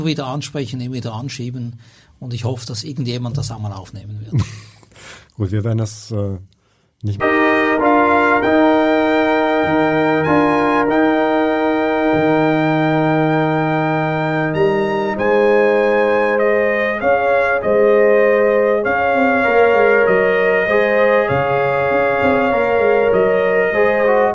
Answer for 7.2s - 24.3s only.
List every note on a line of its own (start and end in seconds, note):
7.20 7.79 D#4
7.20 7.78 G4
7.20 15.15 A#4
7.20 7.80 D#5
7.79 8.40 D4
7.79 8.41 F4
7.79 8.42 F5
8.42 9.64 D#4
8.42 10.25 D#4
8.42 10.23 G5
9.64 10.25 D#3
10.23 10.88 D4
10.23 10.86 F4
10.23 10.84 G#5
10.88 12.10 D#4
10.88 16.39 D#4
10.88 14.54 G5
12.13 14.53 D#3
14.53 15.15 G3
14.53 15.15 A#5
15.15 17.01 G#3
15.15 16.99 C5
15.15 16.38 G#5
16.38 19.43 G#4
16.38 16.99 D#5
17.00 17.62 C#4
17.00 17.62 C#5
17.00 17.61 F5
17.61 18.85 G#3
17.61 18.82 C5
17.61 18.84 D#5
18.82 19.15 C#4
18.82 20.66 C#5
18.82 20.06 F5
19.15 19.45 C4
19.43 19.73 A#3
19.43 20.66 A#4
19.73 20.04 G#3
20.06 20.67 F#3
20.06 21.28 D#5
20.66 21.28 G#3
20.66 22.51 G#4
20.66 21.27 C5
21.27 21.90 C#3
21.27 23.71 C#5
21.27 23.12 F5
21.90 22.21 C#4
22.22 22.52 C4
22.51 22.78 A#3
22.51 23.73 A#4
22.78 23.09 G#3
23.12 23.71 F#3
23.12 24.34 D#5
23.71 24.32 G#3
23.71 24.04 G#4
23.71 24.34 C5
24.06 24.34 F#4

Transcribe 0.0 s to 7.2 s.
wieder ansprechen, immer wieder anschieben und ich hoffe, dass irgendjemand das auch mal aufnehmen wird. Gut, wir werden das äh, nicht